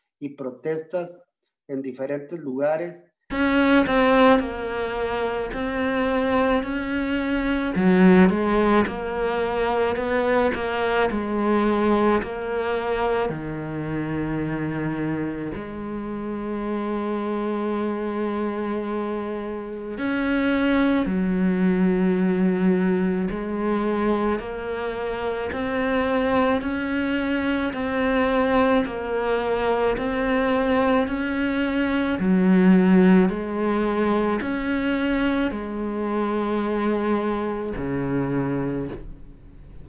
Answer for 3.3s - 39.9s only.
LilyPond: \new Staff \with { instrumentName = "cello" } { \time 4/4 \tempo 4 = 54 cis'8 c'8 ais4 c'4 cis'4 | fis8 gis8 ais4 b8 ais8 gis4 | ais4 dis2 gis4~ | gis2. cis'4 |
fis2 gis4 ais4 | c'4 cis'4 c'4 ais4 | c'4 cis'4 fis4 gis4 | cis'4 gis2 cis4 | }